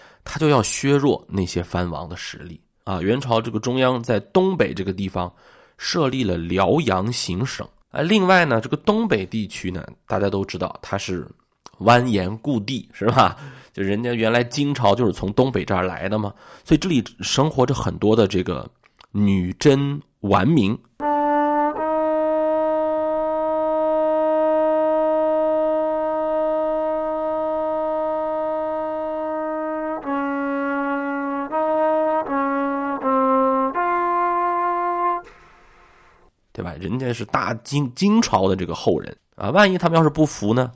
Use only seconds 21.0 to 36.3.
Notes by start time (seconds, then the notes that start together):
21.00 D4
21.76 D#4
30.02 C#4
31.50 D#4
32.25 C#4
33.01 C4
33.74 F4